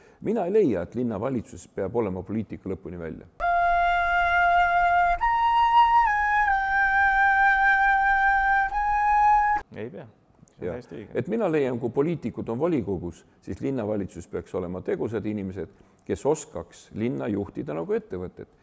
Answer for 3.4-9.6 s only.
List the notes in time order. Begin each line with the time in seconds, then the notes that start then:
3.40 F5
5.20 A#5
6.06 G#5
6.49 G5
8.71 G#5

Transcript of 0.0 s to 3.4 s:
mina ei leia, et linnavalitsus peab olema poliitika lõpuni välja.